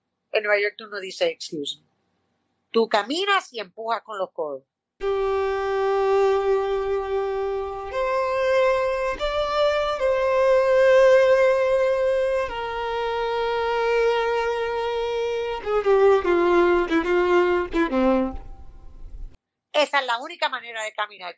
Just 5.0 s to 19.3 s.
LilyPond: \new Staff \with { instrumentName = "violin" } { \time 4/4 \tempo 4 = 144 g'1~ | g'2. c''4~ | c''2 d''2 | c''1~ |
c''2 ais'2~ | ais'1~ | ais'4. gis'8 g'4 f'4~ | f'8 e'8 f'4. e'8 c'4 | }